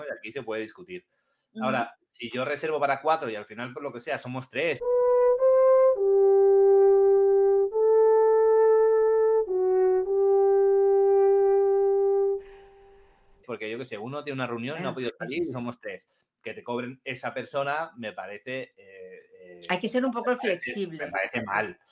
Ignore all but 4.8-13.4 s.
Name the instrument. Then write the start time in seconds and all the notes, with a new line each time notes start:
horn
4.80 B4
5.38 C5
5.96 G4
7.71 A4
9.47 F#4
10.05 G4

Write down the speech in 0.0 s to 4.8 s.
Y aquí se puede discutir. Ahora, si yo reservo para cuatro y al final, por lo que sea, somos tres,